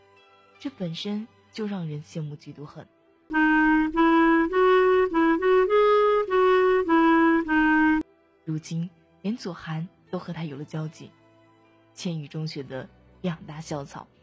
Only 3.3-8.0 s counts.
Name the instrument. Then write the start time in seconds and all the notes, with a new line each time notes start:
clarinet
3.30 D#4
3.93 E4
4.49 F#4
5.10 E4
5.38 F#4
5.66 G#4
6.27 F#4
6.84 E4
7.44 D#4